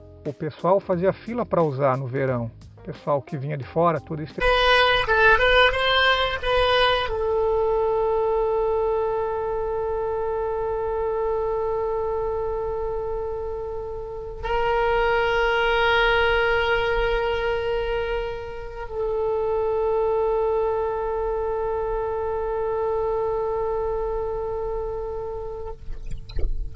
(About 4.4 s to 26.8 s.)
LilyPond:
\new Staff \with { instrumentName = "oboe" } { \time 4/4 \tempo 4 = 90 b'4 a'8 b'8 c''4 b'4 | a'1~ | a'1~ | a'2. ais'4~ |
ais'1~ | ais'4.~ ais'16 a'2~ a'16~ | a'1~ | a'1 | }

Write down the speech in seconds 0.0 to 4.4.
O pessoal fazia fila para usar no verão, o pessoal que vinha de fora, turista,